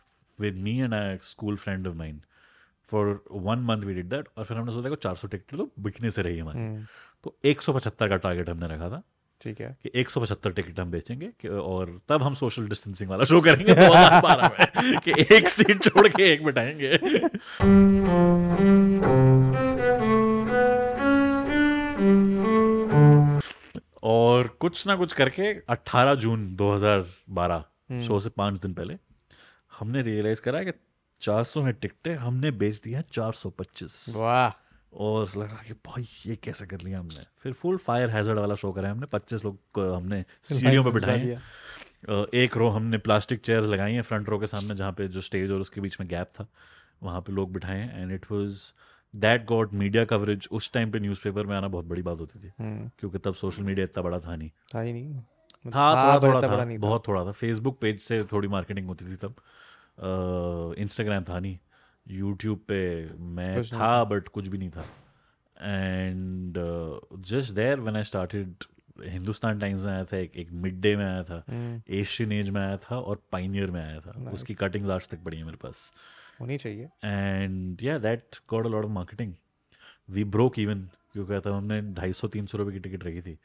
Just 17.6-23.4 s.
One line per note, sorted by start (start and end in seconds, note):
17.60 18.06 G3
18.06 18.55 F3
18.56 19.04 G3
19.06 19.53 C3
19.53 19.77 C4
19.78 19.99 B3
19.99 20.48 A3
20.48 20.96 B3
20.97 21.46 C#4
21.48 21.96 D4
21.96 22.43 G3
22.43 22.91 A3
22.91 23.40 D3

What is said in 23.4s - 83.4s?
और कुछ ना कुछ करके 18 जून 2012 शो से पाँच दिन पहले हमने रियलाइज़ करा कि 400 में टिकटें हमने बेच दी हैं 425 वाह। और लगा कि भाई ये कैसे कर लिया हमने? फिर फुल फायर हैजर्ड वाला शो करा है हमने। 25 लोग हमने सीढ़ियों पे बिठा बिठाए एक रो हमने प्लास्टिक चेयर्स लगाई हैं फ्रंट रो के सामने जहाँ पे जो स्टेज और उसके बीच में गैप था वहाँ पे लोग बिठाए हैं। And it was that got media coverage उस टाइम पे न्यूज़पेपर में आना बहुत बड़ी बात होती थी। हम्म, क्योंकि तब सोशल मीडिया इतना बड़ा था नहीं। था ही नहीं। था हाँ, थोड़ा थोड़ा था। बहुत थोड़ा था। फेसबुक पेज से थोड़ी मार्केटिंग होती थी तब। इंस्टाग्राम था नहीं। यूट्यूब पे मैं था बट कुछ भी नहीं था। And just there when I started Hindustan Times में आया था एक एक मिड डे में आया था हम्म। एशियन एज में आया था और पाइनियर में आया था। Nice. उसकी कटिंग आज तक पड़ी है मेरे पास। होनी चाहिए। And yeah that got a lot of marketing we broke even क्योंकि तब हमने ढाई सौ तीन सौ रुपये की टिकट रखी थी।